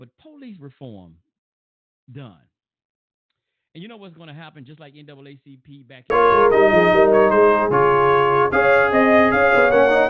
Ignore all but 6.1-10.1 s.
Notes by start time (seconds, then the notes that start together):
6.10 A#3 F4 A#4 C#5
6.31 G#3
6.50 G3 D#4 D#5
6.71 F3 G#4
6.92 G3 A#4
7.12 C#5
7.30 G#3 G#4 C5
7.70 C#3 F4 C#5
8.51 C#4 G#4 C#5 F5
8.91 C4 D#5
9.31 C#4 C#5 F5
9.55 B3
9.69 A#3 C#4 F#5
9.89 D#4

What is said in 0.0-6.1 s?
but police reform done. And you know what's going to happen? Just like NAACP back